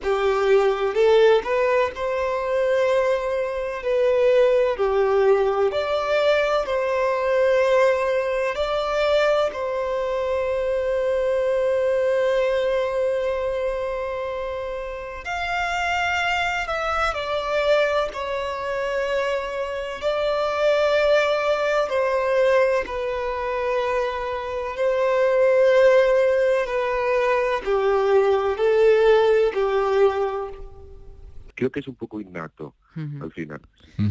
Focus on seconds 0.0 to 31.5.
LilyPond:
\new Staff \with { instrumentName = "violin" } { \time 4/4 \tempo 4 = 63 g'4 a'8 b'8 c''2 | b'4 g'4 d''4 c''4~ | c''4 d''4 c''2~ | c''1 |
f''4. e''8 d''4 cis''4~ | cis''4 d''2 c''4 | b'2 c''2 | b'4 g'4 a'4 g'4 | }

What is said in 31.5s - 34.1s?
Creo que es un poco innato al final.